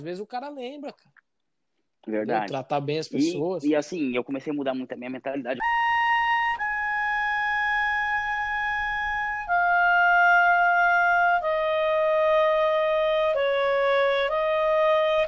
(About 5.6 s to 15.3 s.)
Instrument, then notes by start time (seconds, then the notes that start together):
clarinet
5.60 A#5
6.57 G#5
9.47 F5
11.41 D#5
13.35 C#5
14.29 D#5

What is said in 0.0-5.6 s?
às vezes o cara lembra, cara. Verdade. Tratar bem as E, pessoas. e assim, eu comecei a mudar muito a minha mentalidade.